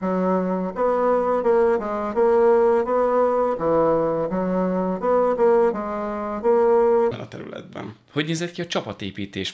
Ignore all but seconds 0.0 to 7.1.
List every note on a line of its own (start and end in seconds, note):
0.01 0.72 F#3
0.75 1.43 B3
1.43 1.79 A#3
1.79 2.14 G#3
2.14 2.84 A#3
2.84 3.56 B3
3.57 4.29 E3
4.29 5.00 F#3
5.00 5.35 B3
5.36 5.72 A#3
5.72 6.42 G#3
6.42 7.11 A#3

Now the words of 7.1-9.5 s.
a területben. Hogy nézett ki a csapatépítés?